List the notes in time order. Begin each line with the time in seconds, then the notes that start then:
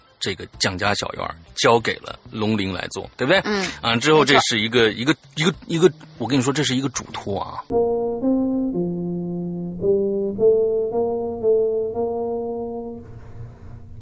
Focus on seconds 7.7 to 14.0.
7.70 A#3
8.21 C4
8.73 F3
9.81 G3
10.38 A3
10.91 A#3
11.41 A3
11.93 A#3